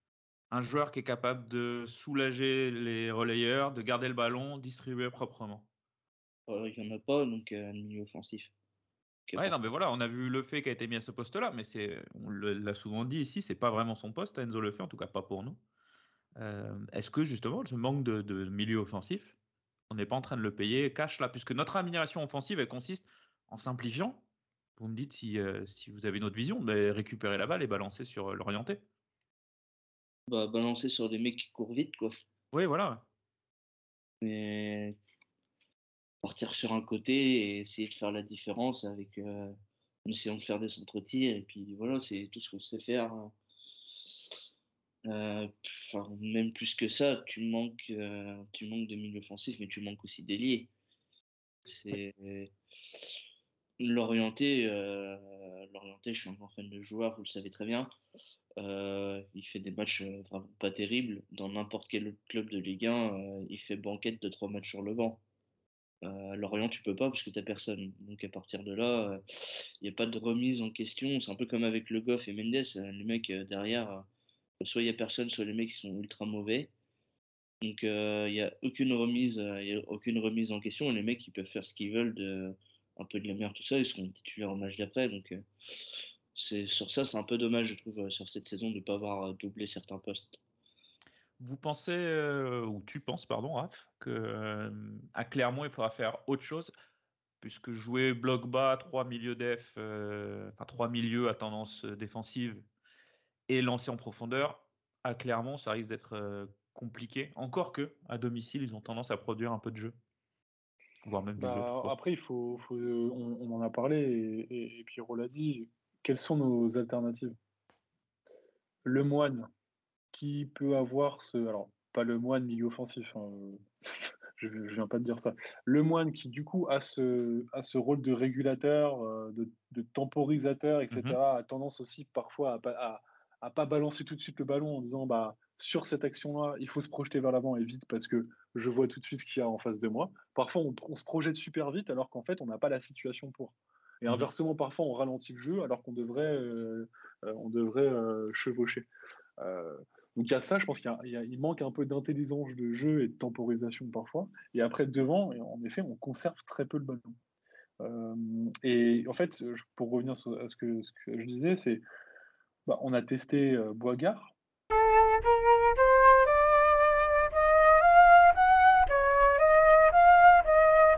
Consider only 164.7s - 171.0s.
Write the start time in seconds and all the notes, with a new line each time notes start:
164.70 A4
165.23 A#4
165.76 C5
166.26 D5
167.32 D#5
167.81 F5
168.34 F#5
168.89 C#5
169.38 D#5
169.91 F5
170.44 D#5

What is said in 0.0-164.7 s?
Un joueur qui est capable de soulager les relayeurs, de garder le ballon, distribuer proprement? Il n'y en a pas, donc euh, un milieu offensif. Ouais, non, mais voilà, on a vu Le Fait qui a été mis à ce poste-là, mais c'est, on l'a souvent dit ici, c'est pas vraiment son poste, Enzo Le Fait, en tout cas pas pour nous. Euh, est-ce que justement, ce manque de milieu offensif, on n'est pas en train de le payer cash là, puisque notre amélioration offensive, elle consiste en simplifiant. Vous me dites si, euh, si vous avez une autre vision, mais récupérer la balle et balancer sur euh, l'orienté. Bah, balancer sur des mecs qui courent vite, quoi. Oui, voilà. Mais partir sur un côté et essayer de faire la différence avec euh, en essayant de faire des centres-tirs et puis voilà, c'est tout ce qu'on sait faire. Hein. Euh, même plus que ça, tu manques, euh, tu manques de milieu offensif, mais tu manques aussi d'ailier. C'est l'orienté. L'orienté, je suis un grand fan de joueur, vous le savez très bien. il fait des matchs pas terribles. Dans n'importe quel club de Ligue 1, il fait banquette de trois matchs sur le banc. Lorient, tu peux pas parce que tu personne. Donc à partir de là, il n'y a pas de remise en question. C'est un peu comme avec Le Goff et Mendes. Les mecs derrière soit il n'y a personne, soit les mecs sont ultra mauvais. Donc euh, il n'y a aucune remise, euh, aucune remise en question. Les mecs ils peuvent faire ce qu'ils veulent de un peu de la merde tout ça, ils seront titulaires en match d'après. Donc euh, c'est sur ça c'est un peu dommage je trouve sur cette saison de ne pas avoir doublé certains postes. Vous pensez ou tu penses pardon Raph que à Clermont il faudra faire autre chose puisque jouer bloc bas, trois milieux def, enfin trois milieux à tendance défensive et lancer en profondeur, à Clermont, ça risque d'être euh, compliqué. Encore que, à domicile, ils ont tendance à produire un peu de jeu. Voire même bah, Après, il faut, on, en a parlé et, Pierrot l'a dit. Quelles sont nos alternatives? Le moine, qui peut avoir ce. Alors, pas le moine milieu offensif, hein, je ne viens pas de dire ça. Le moine qui, du coup, a ce, a ce rôle de régulateur, euh, de, temporisateur, etc., mm-hmm. a tendance aussi parfois à, à pas balancer tout de suite le ballon en disant bah sur cette action-là, il faut se projeter vers l'avant et vite parce que je vois tout de suite ce qu'il y a en face de moi. Parfois, on, se projette super vite alors qu'en fait, on n'a pas la situation pour. Et mhm. inversement, parfois, on ralentit le jeu alors qu'on devrait, euh, euh, on devrait euh, chevaucher. Donc il y a ça, je pense qu'il manque un peu d'intelligence de jeu et de temporisation parfois. Et après, devant, en effet, on conserve très peu le ballon. et en fait, pour revenir à ce que, je disais, c'est bah, on a testé euh, Boisgard,